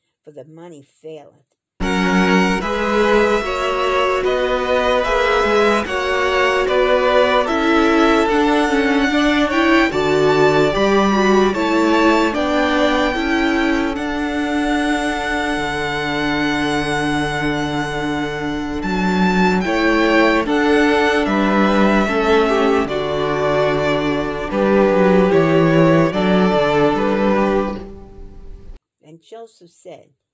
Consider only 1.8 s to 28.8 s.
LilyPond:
<<
  \new Staff \with { instrumentName = "violin" } { \time 4/4 \tempo 4 = 74 fis''4 e''2 dis''4 | e''4 fis''4 d''4 e''4 | fis''4. g''8 a''4 b''4 | a''4 g''2 fis''4~ |
fis''1~ | fis''4 a''4 g''4 fis''4 | e''2 d''2 | b'4 cis''4 d''4 b'4 | }
  \new Staff \with { instrumentName = "violin" } { \time 4/4 ais'4 b'4 cis''4 b'4~ | b'4 cis''4 b'4 a'4~ | a'4 d''8 cis''8 d''2 | cis''4 d''4 a'2~ |
a'1~ | a'2 cis''4 a'4 | b'4 a'8 g'8 fis'2 | g'2 a'4. g'8 | }
  \new Staff \with { instrumentName = "viola" } { \time 4/4 cis'4 gis'4 fis'2 | gis'4 fis'2 e'4 | d'8 cis'8 d'8 e'8 fis'4 g'8 fis'8 | e'4 d'4 e'4 d'4~ |
d'1~ | d'2 e'4 d'4~ | d'4 cis'4 d'2~ | d'4 e'4 d'2 | }
  \new Staff \with { instrumentName = "cello" } { \time 4/4 fis4 gis4 ais4 b4 | ais8 gis8 ais4 b4 cis'4 | d'2 d4 g4 | a4 b4 cis'4 d'4~ |
d'4 d2.~ | d4 fis4 a4 d'4 | g4 a4 d2 | g8 fis8 e4 fis8 d8 g4 | }
>>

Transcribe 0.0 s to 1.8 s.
For the money faileth.